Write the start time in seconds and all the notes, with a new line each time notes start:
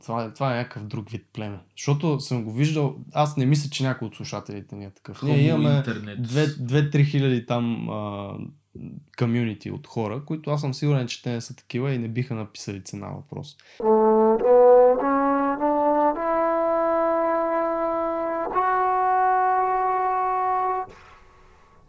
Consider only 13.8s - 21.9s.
13.80 A3
14.39 B3
15.00 C#4
15.58 D4
16.14 E4
18.53 F#4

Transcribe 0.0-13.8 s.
Това, е- това е някакъв друг вид племе. Защото съм го виждал, аз не мисля, че някой от слушателите ни е такъв. Ние Хомо имаме интернет. 2-3 хиляди там комюнити от хора, които аз съм сигурен, че те не са такива и не биха написали цена въпрос.